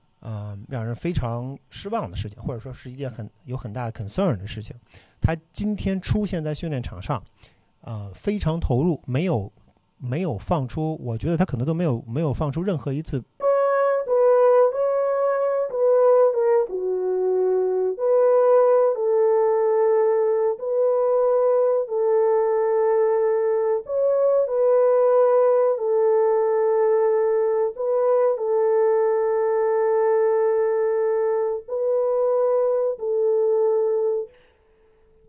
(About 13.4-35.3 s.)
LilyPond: \new Staff \with { instrumentName = "horn" } { \time 4/4 \tempo 4 = 92 cis''4 b'4 cis''4. b'8~ | b'8 ais'8 fis'2 b'4~ | b'8 a'2~ a'8 b'4~ | b'4 a'2. |
cis''4 b'2 a'4~ | a'2 b'4 a'4~ | a'1 | b'2 a'2 | }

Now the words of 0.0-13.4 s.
呃，让人非常失望的事情，或者说是一件很有很大的 concern 的事情。他今天出现在训练场上，呃，非常投入，没有没有放出，我觉得他可能都没有没有放出任何一次